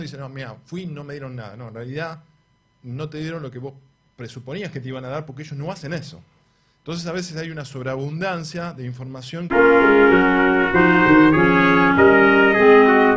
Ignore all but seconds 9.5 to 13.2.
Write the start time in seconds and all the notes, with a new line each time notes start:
9.50 A#3 C#4 F4 A#4
9.82 G#3
10.10 F#3 F#4
10.71 F3 D#4 C5
11.06 D#3
11.31 F3 C#4 G#4 C#5
11.96 G3 A#4 D#5
12.53 G#3 C4 G#4
12.87 F#4